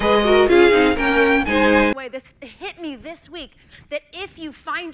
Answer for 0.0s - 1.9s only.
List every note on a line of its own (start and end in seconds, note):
0.00 0.46 G#3
0.00 0.24 G#4
0.00 0.22 B4
0.00 0.48 D#5
0.24 0.47 F#4
0.24 0.49 A#4
0.47 0.72 C#4
0.47 0.71 F4
0.47 0.95 G#4
0.47 0.97 F5
0.71 0.97 C4
0.71 0.95 D#4
0.95 1.46 A#3
0.95 1.45 C#4
0.95 1.43 A#4
0.95 1.45 G5
1.45 1.93 G#3
1.45 1.93 D#4
1.45 1.93 C5
1.45 1.93 G#5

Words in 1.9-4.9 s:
way, this hit me this week that if you find